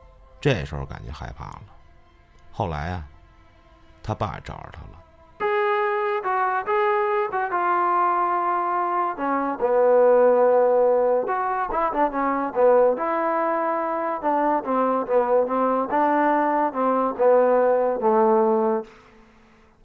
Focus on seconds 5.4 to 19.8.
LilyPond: \new Staff \with { instrumentName = "trombone" } { \time 4/4 \tempo 4 = 143 gis'2 fis'4 gis'4~ | gis'8 fis'8 f'2.~ | f'4 cis'4 b2~ | b2 fis'4 e'8 d'8 |
cis'4 b4 e'2~ | e'4 d'4 c'4 b4 | c'4 d'2 c'4 | b2 a2 | }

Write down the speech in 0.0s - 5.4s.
这时候感觉害怕了。后来啊，他爸找着他了，